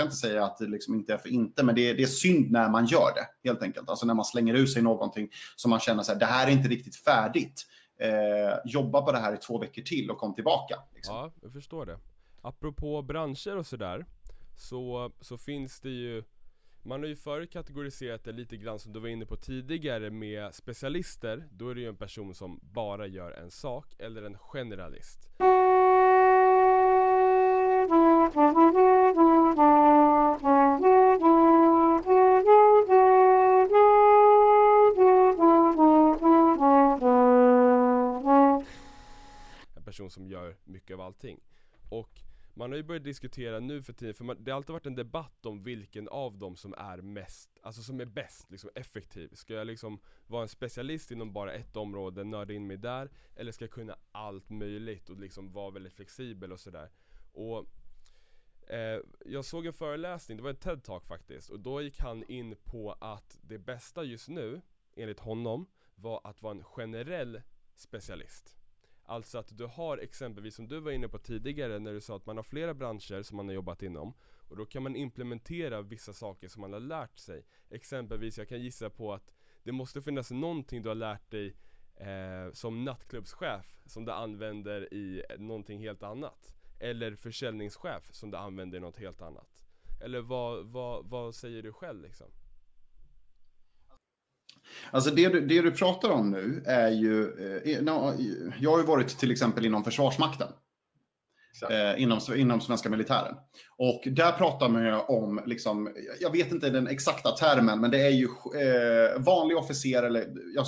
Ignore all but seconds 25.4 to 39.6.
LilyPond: \new Staff \with { instrumentName = "saxophone" } { \time 4/4 \tempo 4 = 145 fis'1~ | fis'2 e'4 d'8 e'8 | fis'4 e'4 d'2 | cis'4 fis'4 e'2 |
fis'4 gis'4 fis'2 | gis'2. fis'4 | e'4 dis'4 e'4 cis'4 | b2. cis'4 | }